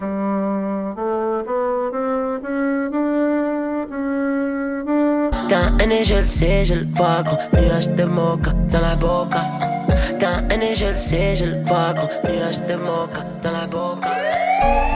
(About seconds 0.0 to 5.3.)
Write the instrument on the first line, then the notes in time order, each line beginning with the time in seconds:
bassoon
0.00 G3
0.95 A3
1.45 B3
1.91 C4
2.42 C#4
2.91 D4
3.89 C#4
4.85 D4